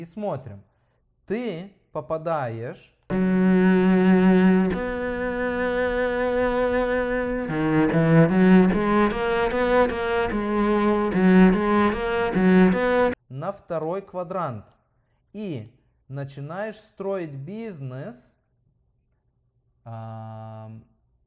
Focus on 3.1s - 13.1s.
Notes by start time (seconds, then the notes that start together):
3.10 F#3
4.73 B3
7.49 D#3
7.92 E3
8.29 F#3
8.73 G#3
9.11 A#3
9.51 B3
9.89 A#3
10.31 G#3
11.14 F#3
11.53 G#3
11.92 A#3
12.34 F#3
12.73 B3